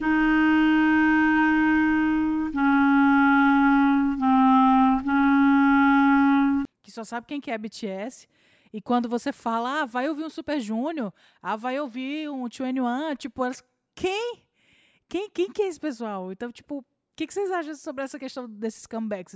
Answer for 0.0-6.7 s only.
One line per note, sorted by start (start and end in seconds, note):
0.00 2.50 D#4
2.53 4.17 C#4
4.17 5.01 C4
5.04 6.65 C#4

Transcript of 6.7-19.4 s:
que só sabe quem que é BTS, e quando você fala, ah, vai ouvir um Super Júnior, ah, vai ouvir um 21, tipo, elas, quem? Quem, quem que é esse pessoal? Então, tipo, o que, que, vocês acham sobre essa questão desses comebacks?